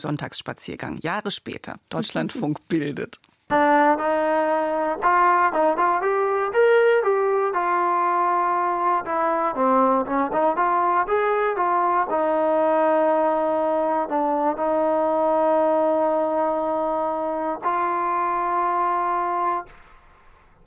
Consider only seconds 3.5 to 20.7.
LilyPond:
\new Staff \with { instrumentName = "trombone" } { \time 4/4 \tempo 4 = 119 d'4 dis'2 f'4 | dis'8 f'8 g'4 ais'4 g'4 | f'2. e'4 | c'4 cis'8 dis'8 f'4 gis'4 |
f'4 dis'2.~ | dis'4 d'4 dis'2~ | dis'1 | f'1 | }